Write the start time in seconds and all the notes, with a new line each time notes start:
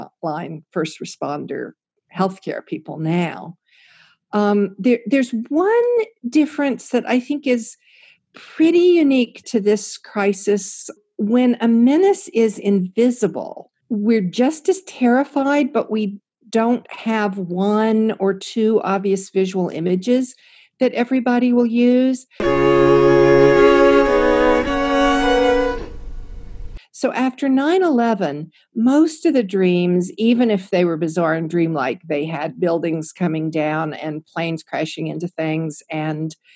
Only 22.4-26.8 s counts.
22.40 C#3 F4 G#4 C#5
23.55 C#4
24.06 B3 D#4
24.64 A#3 C#4 C#5 F#5
25.22 B4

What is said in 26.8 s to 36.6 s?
So after 9 11, most of the dreams, even if they were bizarre and dreamlike, they had buildings coming down and planes crashing into things and